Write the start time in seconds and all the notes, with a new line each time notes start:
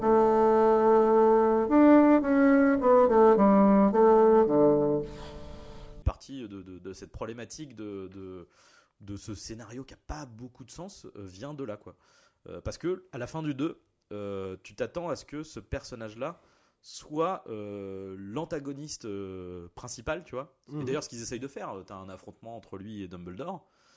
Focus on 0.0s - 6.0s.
0.00 A3
1.68 D4
2.21 C#4
2.80 B3
3.08 A3
3.36 G3
3.92 A3
4.45 D3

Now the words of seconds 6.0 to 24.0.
partie de, de, de cette problématique de, de, de ce scénario qui a pas beaucoup de sens euh, vient de là, quoi. Euh, parce que à la fin du 2, euh, tu t'attends à ce que ce personnage-là soit euh, l'antagoniste euh, principal, tu vois. Et Mhm. d'ailleurs, ce qu'ils essayent de faire, t'as un affrontement entre lui et Dumbledore.